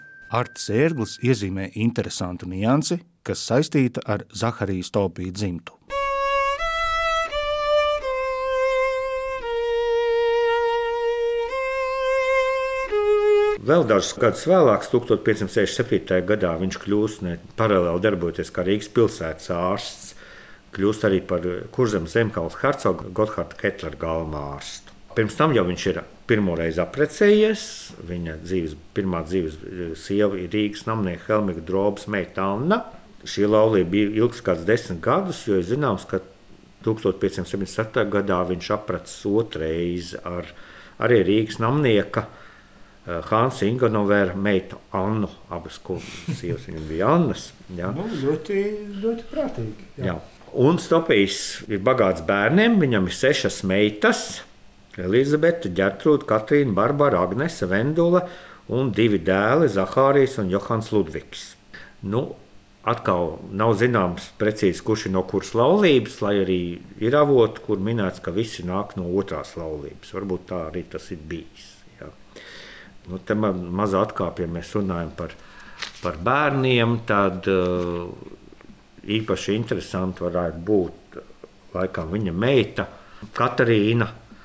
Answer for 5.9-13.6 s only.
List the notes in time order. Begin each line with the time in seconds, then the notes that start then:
5.90 C#5
6.58 E5
7.30 D5
8.01 C5
9.40 A#4
11.48 C5
12.89 G#4